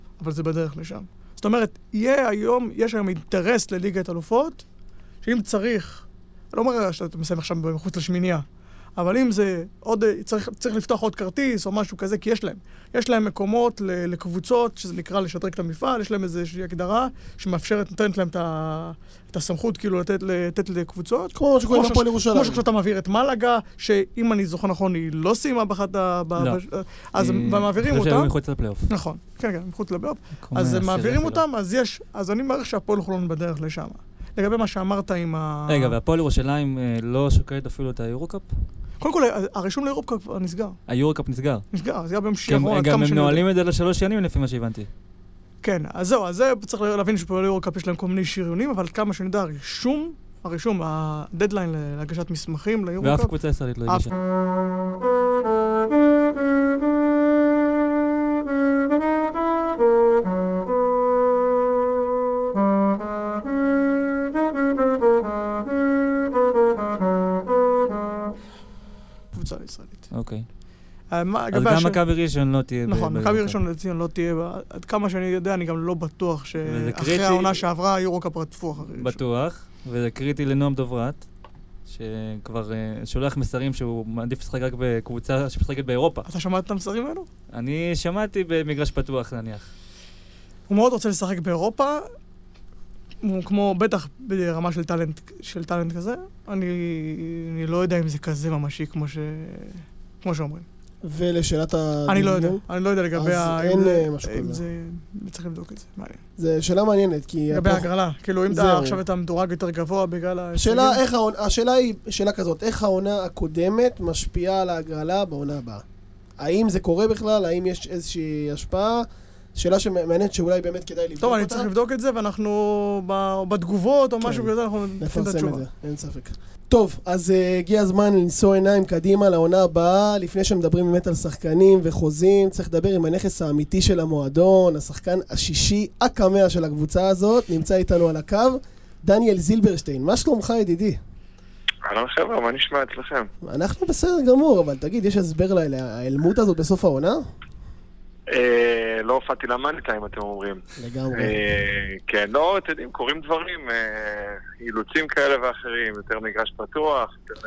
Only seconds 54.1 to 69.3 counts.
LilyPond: \new Staff \with { instrumentName = "bassoon" } { \time 4/4 \tempo 4 = 135 fis2 b4 a4 | d'4 cis'4 d'2~ | d'4.~ d'16 cis'4 d'16 dis'8. e'16~ | e'8. ais4 fis4 b4~ b16~ |
b2. g4 | gis4 cis'2 dis'8 cis'8 | c'8 ais8 gis4 cis'4. b8 | ais8 gis8 fis4 b4 gis4 | }